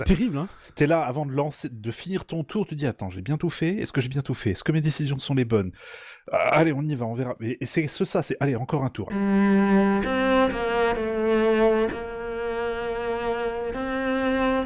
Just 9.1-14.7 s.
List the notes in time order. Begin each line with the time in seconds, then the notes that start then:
9.10 G3
10.04 C4
10.51 A#3
10.95 A3
11.92 A#3
13.74 C4